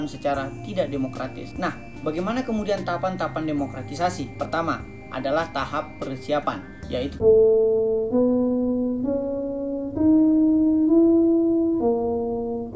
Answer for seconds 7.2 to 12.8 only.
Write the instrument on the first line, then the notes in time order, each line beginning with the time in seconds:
tuba
7.20 A3
8.11 B3
9.03 C#4
9.95 D#4
10.88 E4
11.80 A#3